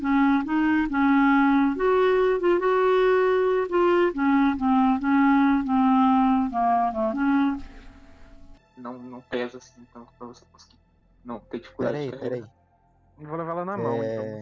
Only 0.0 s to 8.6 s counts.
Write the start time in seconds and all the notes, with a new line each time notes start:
0.00 C#4
0.44 D#4
0.89 C#4
1.76 F#4
2.40 F4
2.59 F#4
3.69 F4
4.13 C#4
4.56 C4
4.99 C#4
5.64 C4
6.50 A#3
6.92 A3
7.13 C#4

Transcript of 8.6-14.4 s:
não, não pesa assim tanto pra você conseguir. Não ter dificuldade Peraí, de peraí. Vou levar ela na mão, É.